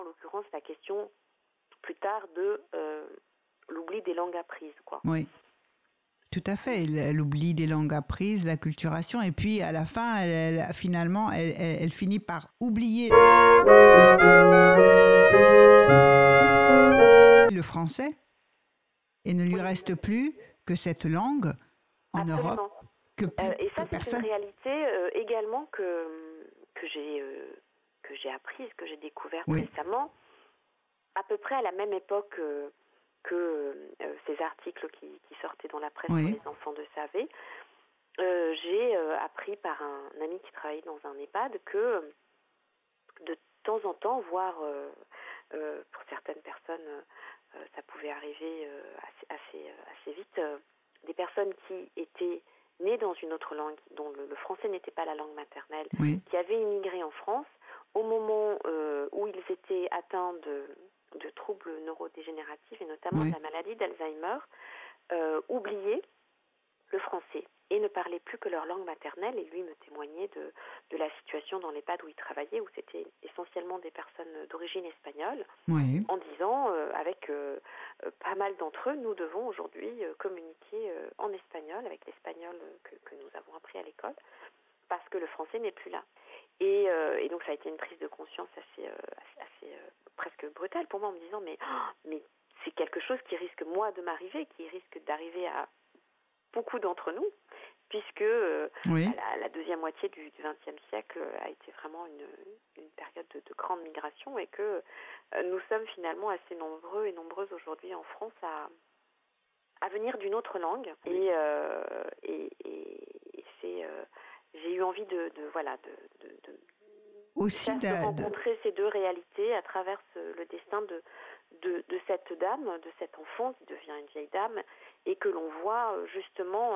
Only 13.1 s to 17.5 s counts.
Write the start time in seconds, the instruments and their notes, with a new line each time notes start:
13.10 tuba A#3, trombone F4, horn A#4, trumpet C#5
13.63 tuba G#3, trombone F#4, horn C5, trumpet D#5
13.94 tuba F#3
14.17 tuba F3, trombone G#4, horn C#5, trumpet F5
14.50 trumpet F#5
14.74 tuba F#3, trombone A#4, trumpet D#5
15.31 tuba G#3, trombone G#4, horn C5
15.84 tuba C#3, horn C#5, trumpet F5
16.40 tuba C#4
16.67 tuba C4
16.91 trumpet G5
16.97 tuba A#3, trombone A#4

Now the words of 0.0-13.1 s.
en l'occurrence, la question plus tard de l'oubli des langues apprises. Quoi. Oui. Tout à fait. Elle, oublie des langues apprises, la culturation, et puis à la fin, elle, finalement, elle, finit par oublier